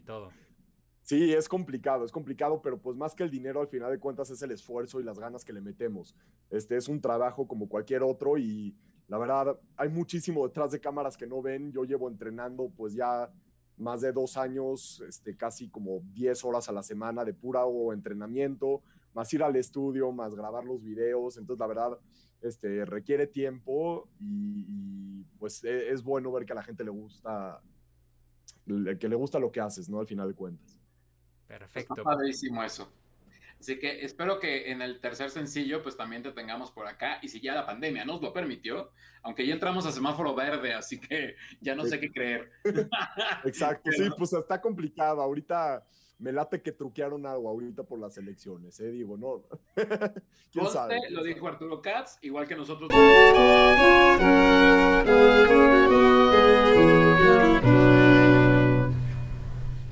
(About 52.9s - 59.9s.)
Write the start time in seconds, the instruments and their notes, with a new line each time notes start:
52.90 tuba A3, saxophone C#4, violin C#5, oboe A5
53.10 saxophone F#4
53.33 tuba B3, violin D5, oboe G#5
53.76 tuba C#4, saxophone F4, violin C#5
54.18 tuba F#3, saxophone C#4, violin A#4, oboe F#5
55.03 tuba G#3, saxophone B3, violin G#4, oboe F5
55.46 tuba A#3, saxophone C#4, oboe C#5
55.71 violin F#4
55.89 tuba B3, saxophone B3, oboe D#5
56.31 tuba G#3, violin G#4
56.75 tuba E3, oboe C#5
57.17 tuba F#3, saxophone A#3, violin F#4
57.41 violin E4
57.61 tuba B2, saxophone F#3, violin D4, oboe B4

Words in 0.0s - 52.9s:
todo. Sí, es complicado, es complicado, pero pues más que el dinero, al final de cuentas es el esfuerzo y las ganas que le metemos. Este es un trabajo como cualquier otro y la verdad, hay muchísimo detrás de cámaras que no ven. Yo llevo entrenando pues ya más de dos años, este, casi como 10 horas a la semana de pura entrenamiento, más ir al estudio, más grabar los videos. Entonces, la verdad, este, requiere tiempo y, pues e, es bueno ver que a la gente le gusta, que le gusta lo que haces, ¿no? Al final de cuentas. Perfecto. Está padrísimo eso. Así que espero que en el tercer sencillo, pues también te tengamos por acá. Y si ya la pandemia nos lo permitió, aunque ya entramos a semáforo verde, así que ya no sé qué creer. Exacto, sí, pues está complicado. Ahorita me late que truquearon algo ahorita por las elecciones, ¿eh? Digo, no. ¿Quién sabe? Lo dijo Arturo Katz, igual que nosotros